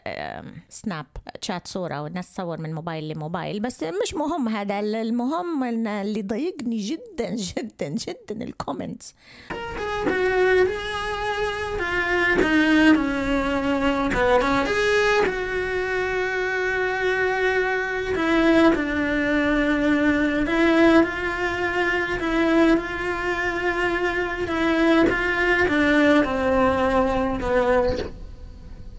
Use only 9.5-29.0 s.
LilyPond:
\new Staff \with { instrumentName = "cello" } { \time 4/4 \tempo 4 = 104 ais'8 gis'8 fis'4 gis'2 | f'4 dis'4 cis'2 | b8 cis'8 gis'4 fis'2~ | fis'2. e'4 |
d'2. e'4 | f'2 e'4 f'4~ | f'2 e'4 f'4 | d'4 c'2 b4 | }